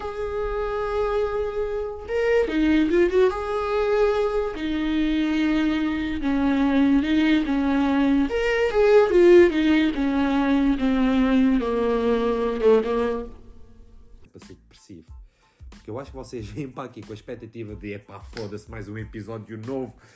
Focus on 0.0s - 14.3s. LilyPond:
\new Staff \with { instrumentName = "viola" } { \time 4/4 \tempo 4 = 145 gis'1~ | gis'4 ais'4 dis'4 f'8 fis'8 | gis'2. dis'4~ | dis'2. cis'4~ |
cis'4 dis'4 cis'2 | ais'4 gis'4 f'4 dis'4 | cis'2 c'2 | ais2~ ais8 a8 ais4 | }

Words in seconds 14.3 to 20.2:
para ser depressivo. Porque eu acho que vocês vêm para aqui com a expectativa de epá, foda-se, mais um episódio novo